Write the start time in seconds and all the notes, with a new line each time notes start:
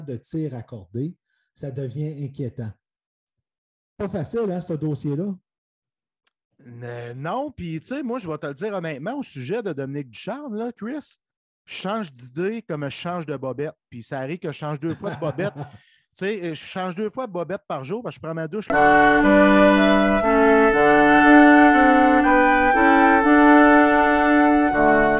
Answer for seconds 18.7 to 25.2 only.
18.70 D3 D4 F#4 F#5
19.22 G3 B4 D5
19.76 E5
20.21 A3 C#4 A4
20.71 D3 D4 F#5
21.23 D4
21.73 C4
22.21 B3 B4 G5
22.72 C#4 E4 A4
23.22 D4 F#5
24.71 D3 A3 F#4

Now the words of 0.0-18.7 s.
de tirs accordés, ça devient inquiétant. Pas facile, hein, ce dossier-là? non, puis tu sais, moi, je vais te le dire honnêtement, au sujet de Dominique Ducharme, là, Chris, je change d'idée comme je change de bobette. Puis ça arrive que je change deux fois de bobette. tu sais, je change deux fois de bobette par jour, parce que je prends ma douche